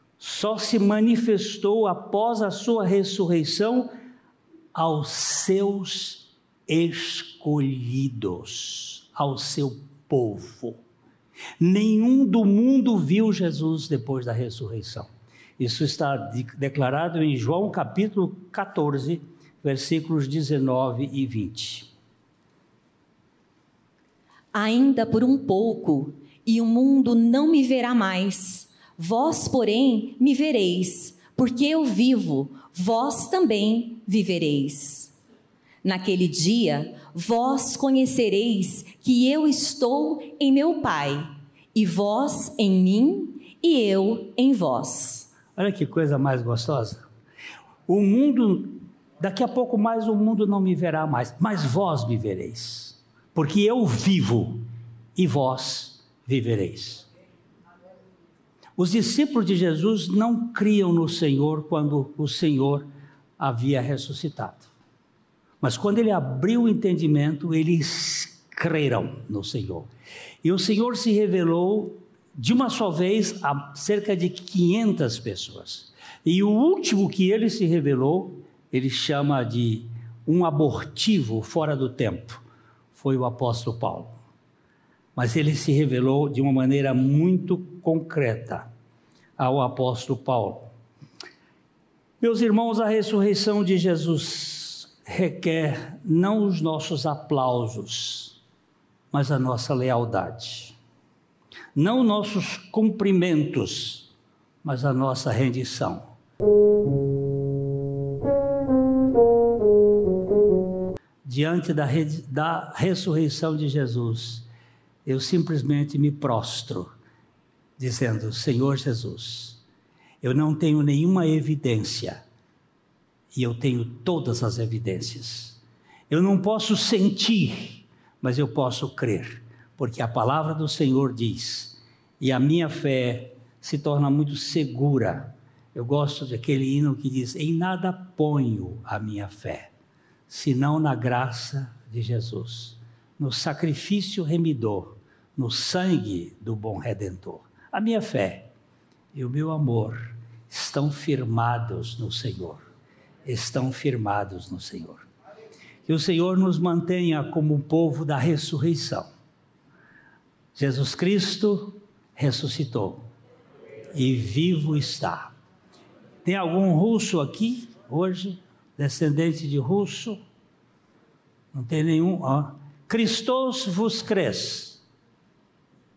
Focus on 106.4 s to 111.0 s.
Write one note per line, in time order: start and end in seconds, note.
106.40 106.84 G#3
106.84 108.21 C#3
108.23 108.67 C#4
108.67 109.13 C4
109.14 109.58 A#3
109.58 110.04 G#3
110.04 110.26 F#3
110.29 110.48 G#3
110.48 110.94 F#3